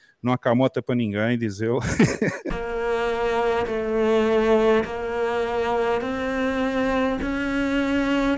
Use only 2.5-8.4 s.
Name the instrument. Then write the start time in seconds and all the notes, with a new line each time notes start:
cello
2.50 A#3
3.66 A3
4.84 A#3
6.01 C4
7.21 C#4